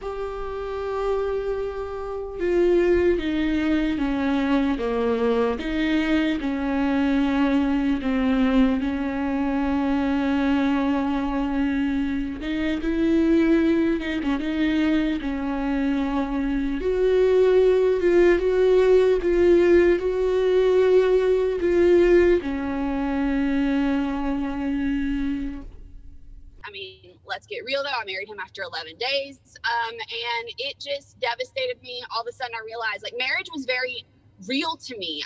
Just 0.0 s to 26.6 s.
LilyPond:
\new Staff \with { instrumentName = "viola" } { \time 4/4 \tempo 4 = 75 g'2. f'4 | dis'4 cis'4 ais4 dis'4 | cis'2 c'4 cis'4~ | cis'2.~ cis'8 dis'8 |
e'4. dis'16 cis'16 dis'4 cis'4~ | cis'4 fis'4. f'8 fis'4 | f'4 fis'2 f'4 | cis'1 | }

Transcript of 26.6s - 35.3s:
I mean, let's get real though. I married him after 11 days, um, and it just devastated me. All of a sudden, I realized like marriage was very real to me.